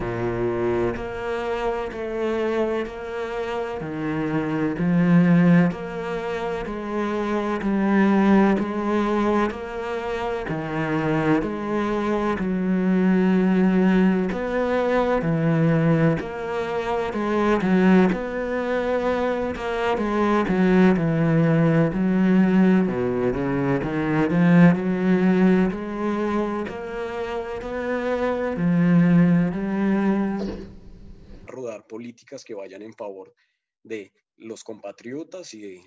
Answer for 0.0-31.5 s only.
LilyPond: \new Staff \with { instrumentName = "cello" } { \time 4/4 \tempo 4 = 63 ais,4 ais4 a4 ais4 | dis4 f4 ais4 gis4 | g4 gis4 ais4 dis4 | gis4 fis2 b4 |
e4 ais4 gis8 fis8 b4~ | b8 ais8 gis8 fis8 e4 fis4 | b,8 cis8 dis8 f8 fis4 gis4 | ais4 b4 f4 g4 | }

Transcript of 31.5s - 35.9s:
rodar políticas que vayan en favor de los compatriotas y de